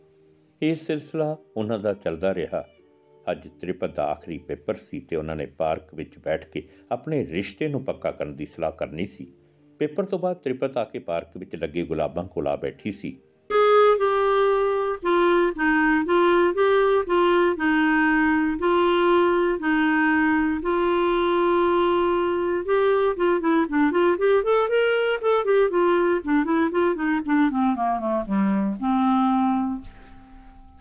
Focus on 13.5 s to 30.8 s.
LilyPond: \new Staff \with { instrumentName = "clarinet" } { \time 4/4 \tempo 4 = 118 gis'4 g'2 f'4 | dis'4 f'4 g'4 f'4 | dis'2 f'2 | dis'2 f'2~ |
f'2 g'4 f'8 e'8 | d'8 f'8 g'8 a'8 ais'4 a'8 g'8 | f'4 d'8 e'8 f'8 dis'8 d'8 c'8 | ais8 a8 g4 c'2 | }